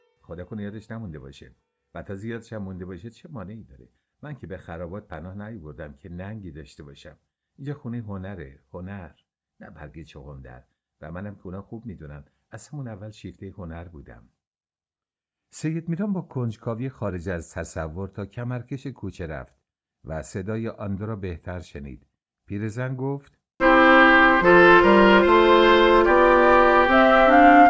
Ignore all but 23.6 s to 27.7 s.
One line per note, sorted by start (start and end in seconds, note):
23.60 24.40 C4
23.60 24.42 E4
23.60 24.43 G4
23.60 26.04 C5
24.40 24.82 F3
24.40 26.88 F4
24.40 24.82 A4
24.82 25.24 G3
24.82 25.21 A#4
25.21 26.07 A3
25.21 26.04 C5
26.04 26.87 B3
26.04 27.69 G4
26.04 26.86 D5
26.87 27.69 C4
26.87 27.27 C4
26.87 27.30 E5
27.27 27.68 D4
27.27 27.70 F5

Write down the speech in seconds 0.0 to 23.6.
خدا کنه یادش نمونده باشه. و تا زیادش هم مونده باشه چه مانعی داره؟ من که به خرابات پناه نیوردم که ننگی داشته باشم. اینجا خونه هنره هنر. نه برگه چغندر و منم که اونا خوب می‌دونن. از همون اول شیفته هنر بودم. سید میران با کنجکاوی خارج از تصور تا کمرکش کوچه رفت و صدای آن را بهتر شنید. پیرزن گفت